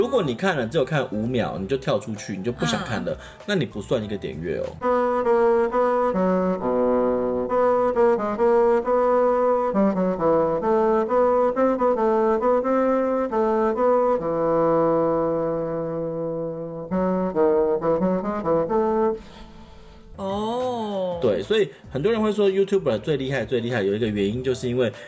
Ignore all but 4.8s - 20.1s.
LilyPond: \new Staff \with { instrumentName = "bassoon" } { \time 4/4 \tempo 4 = 134 b4 ais4 b4 fis4 | b,2 b4 ais8 gis8 | ais4 b2 g8 fis8 | e4 a4 b4 c'8 b8 |
a4 b8 c'4. a4 | b4 e2.~ | e2. fis4 | dis4 e8 fis8 gis8 e8 a4 | }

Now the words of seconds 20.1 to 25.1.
哦，对，所以很多人会说 YouTuber 最厉害最厉害，有一个原因就是因为